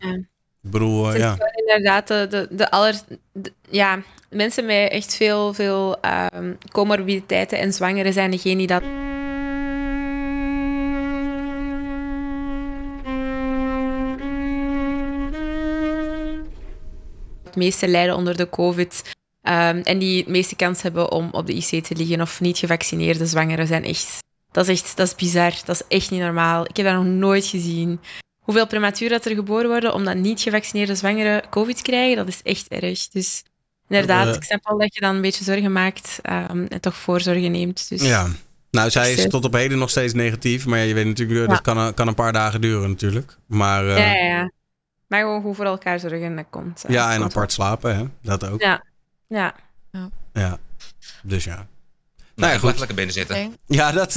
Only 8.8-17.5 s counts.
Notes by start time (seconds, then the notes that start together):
8.80 C#4
13.03 C4
14.19 C#4
15.31 D#4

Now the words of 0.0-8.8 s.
Ik bedoel, eh, Het is ja. gewoon inderdaad de, de, de aller... de- ja, mensen met echt veel, veel ehm, comorbiditeiten en zwangeren zijn degenen die dat